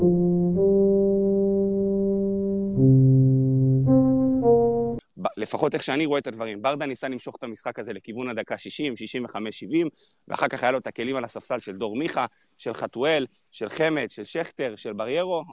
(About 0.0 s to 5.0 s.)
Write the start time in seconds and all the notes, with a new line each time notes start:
0.00 F3
0.55 G3
2.76 C3
3.86 C4
4.42 A#3